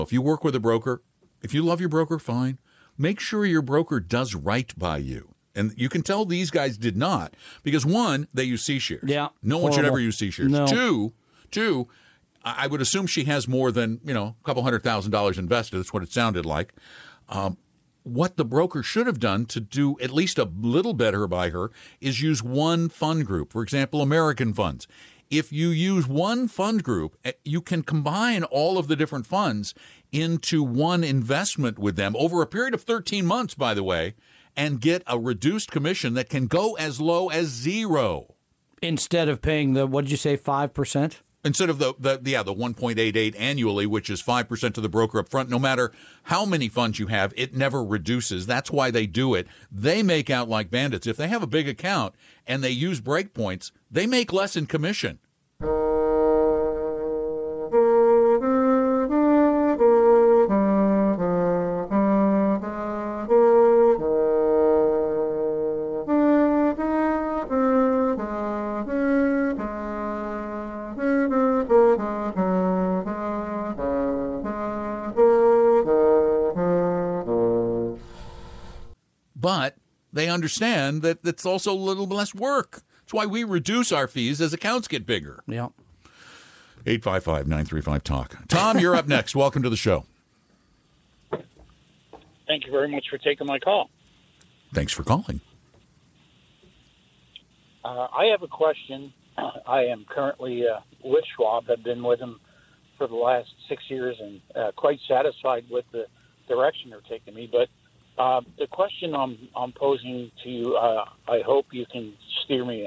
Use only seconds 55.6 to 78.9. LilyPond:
\new Staff \with { instrumentName = "bassoon" } { \time 4/4 \tempo 4 = 86 dis2. ais4 | c'4 d'4 ais4 g4 | f4 g4 gis4 ais4 | dis2. d'4 |
dis'4 c'4 gis4 cis'4 | gis2 cis'8 c'8 ais8 gis8 | fis4 gis4 cis4 gis4 | ais4 dis4 f4 ais,4 | }